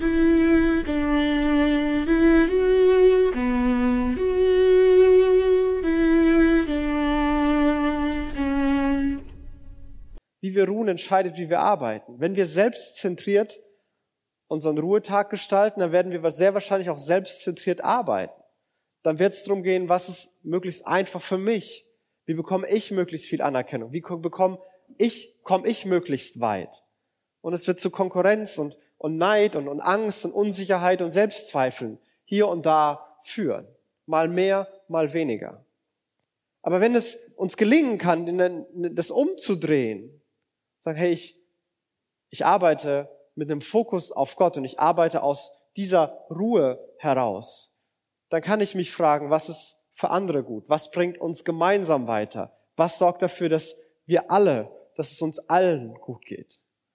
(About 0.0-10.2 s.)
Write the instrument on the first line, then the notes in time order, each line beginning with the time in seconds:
viola
0.00 E4
0.86 D4
2.06 E4
2.48 F#4
3.34 B3
4.17 F#4
5.83 E4
6.66 D4
8.34 C#4